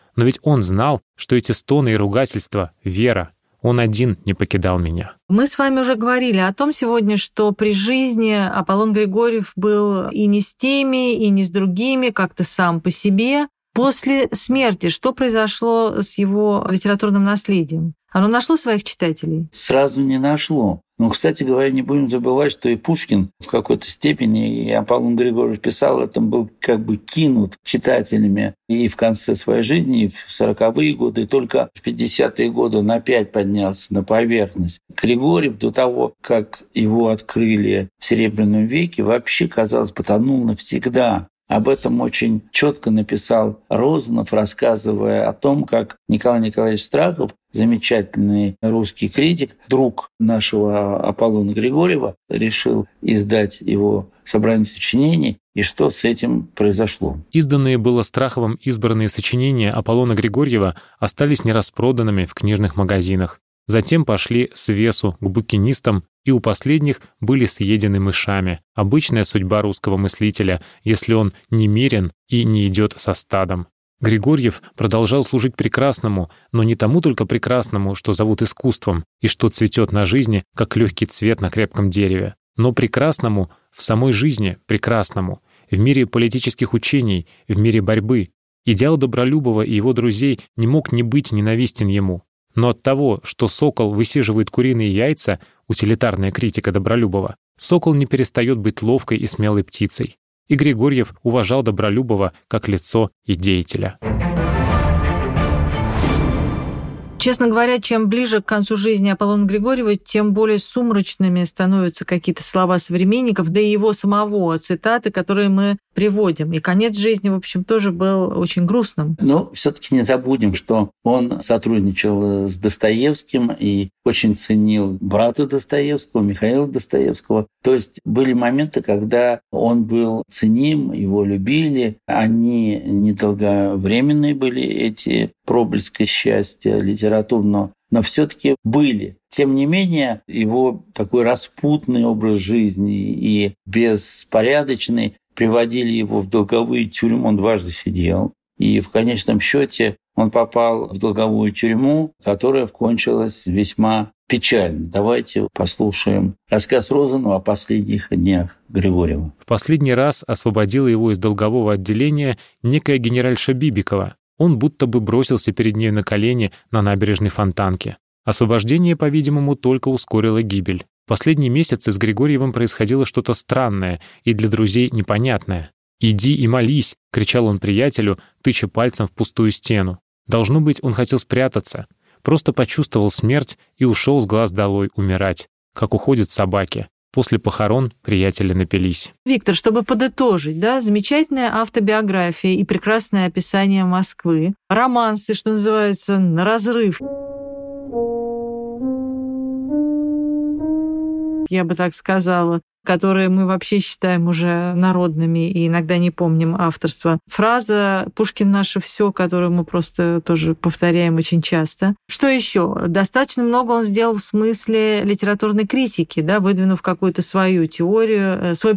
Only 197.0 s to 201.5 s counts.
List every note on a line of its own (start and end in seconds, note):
197.00 197.90 C#4
197.92 198.80 A#3
198.80 199.68 C4
199.68 200.58 D4
200.59 201.46 D#4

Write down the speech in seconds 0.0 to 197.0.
но ведь он знал, что эти стоны и ругательства— вера, он один не покидал меня. Мы с вами уже говорили о том сегодня, что при жизни Аполлон Григорьев был и не с теми, и не с другими, как-то сам по себе. После смерти что произошло с его литературным наследием? Оно нашло своих читателей? Сразу не нашло. Но, кстати говоря, не будем забывать, что и Пушкин в какой-то степени, и Аполлон Григорьевич писал, это был как бы кинут читателями и в конце своей жизни, и в 40-е годы, и только в 50-е годы он опять поднялся на поверхность. Григорьев до того, как его открыли в Серебряном веке, вообще, казалось, потонул навсегда. Об этом очень четко написал Розанов, рассказывая о том, как Николай Николаевич Страхов, замечательный русский критик, друг нашего Аполлона Григорьева, решил издать его собрание сочинений, и что с этим произошло. Изданные было Страховым избранные сочинения Аполлона Григорьева остались нераспроданными в книжных магазинах. Затем пошли с весу к букинистам, и у последних были съедены мышами. Обычная судьба русского мыслителя, если он не мирен и не идет со стадом. Григорьев продолжал служить прекрасному, но не тому только прекрасному, что зовут искусством, и что цветет на жизни, как легкий цвет на крепком дереве, но прекрасному в самой жизни, прекрасному, в мире политических учений, в мире борьбы. Идеал Добролюбова и его друзей не мог не быть ненавистен ему. Но от того, что сокол высиживает куриные яйца, утилитарная критика Добролюбова, сокол не перестает быть ловкой и смелой птицей. И Григорьев уважал Добролюбова как лицо и деятеля. Честно говоря, чем ближе к концу жизни Аполлона Григорьева, тем более сумрачными становятся какие-то слова современников, да и его самого, цитаты, которые мы приводим. И конец жизни, в общем, тоже был очень грустным. Но все-таки не забудем, что он сотрудничал с Достоевским и очень ценил брата Достоевского, Михаила Достоевского. То есть были моменты, когда он был ценим, его любили. Они недолговременные были, эти проблески счастья литературного но все-таки были. Тем не менее, его такой распутный образ жизни и беспорядочный приводили его в долговые тюрьмы, он дважды сидел. И в конечном счете он попал в долговую тюрьму, которая кончилась весьма печально. Давайте послушаем рассказ Розанова о последних днях Григорьева. В последний раз освободила его из долгового отделения некая генеральша Бибикова. Он будто бы бросился перед ней на колени на набережной Фонтанке. Освобождение, по-видимому, только ускорило гибель. Последние месяцы с Григорьевым происходило что-то странное и для друзей непонятное. «Иди и молись!»— кричал он приятелю, тыча пальцем в пустую стену. Должно быть, он хотел спрятаться. Просто почувствовал смерть и ушел с глаз долой умирать, как уходят собаки. После похорон приятели напились. Виктор, чтобы подытожить, да, замечательная автобиография и прекрасное описание Москвы, романсы, что называется, на разрыв,